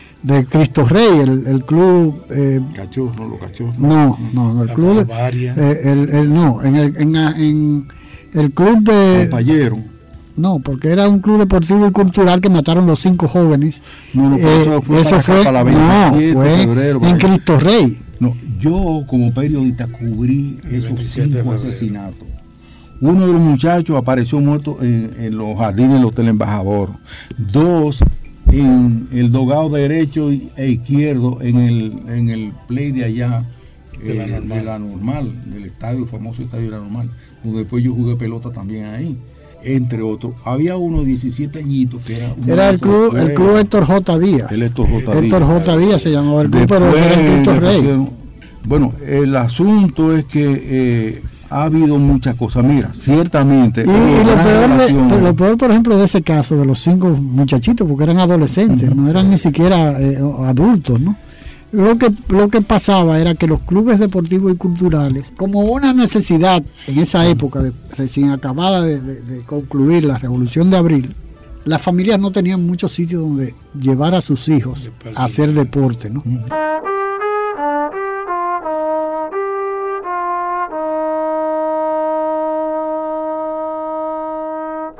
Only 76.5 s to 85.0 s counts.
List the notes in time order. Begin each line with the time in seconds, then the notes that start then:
76.50 D#4
76.84 G4
77.20 G#4
77.56 D4
77.92 G4
78.27 F4
78.62 D#4
79.31 G4
80.03 F4
80.70 D#4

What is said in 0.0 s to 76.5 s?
de Cristo Rey, el, el club. Eh, los cachorros. no, no, no, el La club. eh, el, el- no, en el, en, en el club de. Compañero. No, porque era un club deportivo y cultural que mataron los cinco jóvenes. No, no, Eh, eso fue eso para acá, fue, para la no, 27 fue de febrero, por en. Cristo Rey. No, yo como periodista cubrí esos 27 de cinco asesinatos. Uno de los muchachos apareció muerto en, en los jardines del Hotel Embajador. Dos en el dogado derecho y- e izquierdo en el, en el play de allá De la eh, Normal. de la normal, del estadio, el famoso estadio de la normal, donde después yo jugué pelota también ahí, entre otros. Había uno de 17 añitos que era Era el club, el club Héctor J. Díaz. El Héctor J. Díaz. Héctor J. Díaz se llamaba el club, pero era en Cristo Rey. bueno, el asunto es que eh, ha habido muchas cosas. Mira, ciertamente. Y, lo, peor de, lo peor, por ejemplo, de ese caso, de los cinco muchachitos, porque eran adolescentes, no eran ni siquiera eh, adultos, ¿no? Lo que, lo que pasaba era que los clubes deportivos y culturales, como una necesidad en esa época, de, recién acabada de, de- de concluir la Revolución de Abril, las familias no tenían muchos sitios donde llevar a sus hijos a hacer deporte, ¿no?